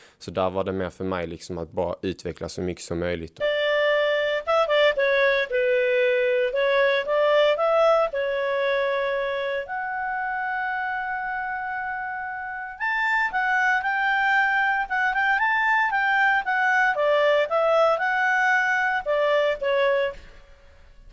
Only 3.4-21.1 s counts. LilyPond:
\new Staff \with { instrumentName = "clarinet" } { \time 4/4 \tempo 4 = 115 d''2 e''8 d''8 cis''4 | b'2 cis''4 d''4 | e''4 cis''2. | fis''1~ |
fis''2 a''4 fis''4 | g''2 fis''8 g''8 a''4 | g''4 fis''4 d''4 e''4 | fis''2 d''4 cis''4 | }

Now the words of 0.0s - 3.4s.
Så där var det mer för mig liksom att bara utveckla så mycket som möjligt